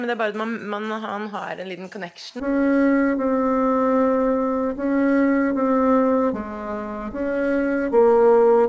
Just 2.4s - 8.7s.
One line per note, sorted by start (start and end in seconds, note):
2.40 3.17 C#4
3.17 4.75 C4
4.76 5.54 C#4
5.54 6.33 C4
6.33 7.12 G#3
7.12 7.90 C#4
7.90 8.68 A#3